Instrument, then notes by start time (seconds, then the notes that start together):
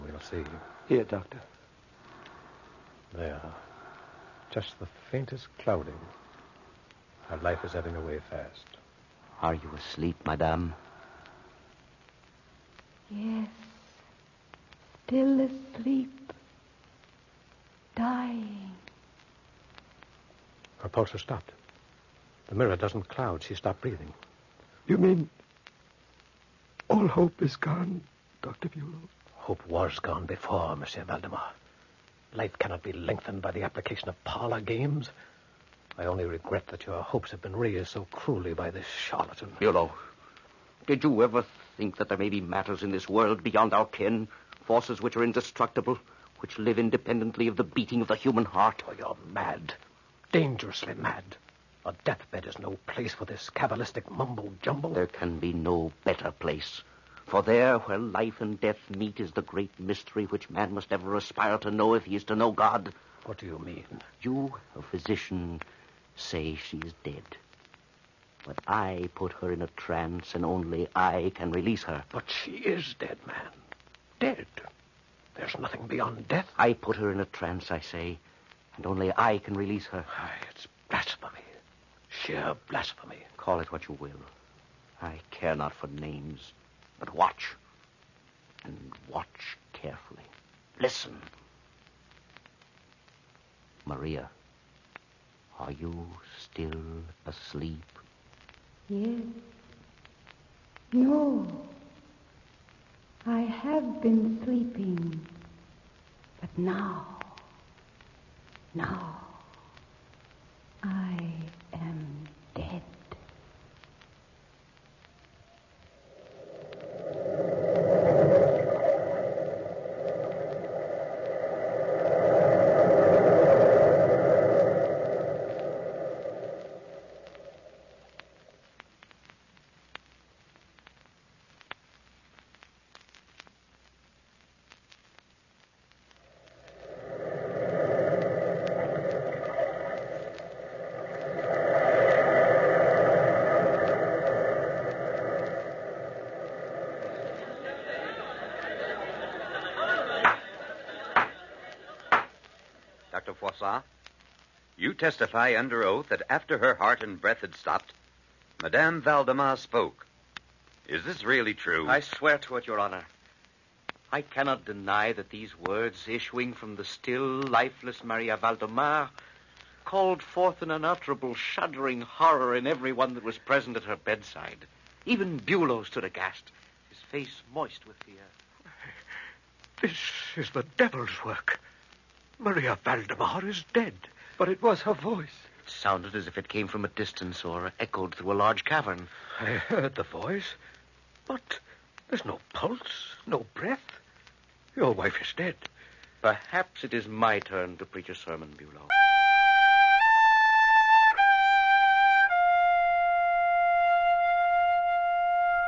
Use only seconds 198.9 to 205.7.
trumpet
198.90 G5
200.00 A5
201.16 G5
202.29 F5